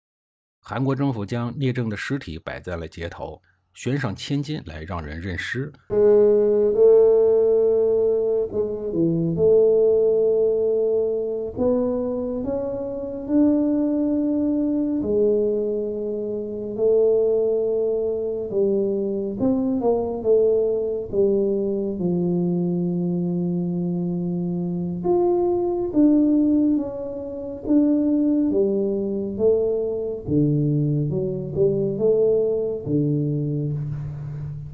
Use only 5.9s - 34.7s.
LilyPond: \new Staff \with { instrumentName = "tuba" } { \time 4/4 \tempo 4 = 69 gis4 a2 gis8 e8 | a2~ a8 b4 cis'8~ | cis'8 d'2 gis4.~ | gis8 a2 g4 c'8 |
ais8 a4 g4 f4.~ | f2 f'4 d'4 | cis'4 d'4 g4 a4 | d4 fis8 g8 a4 d4 | }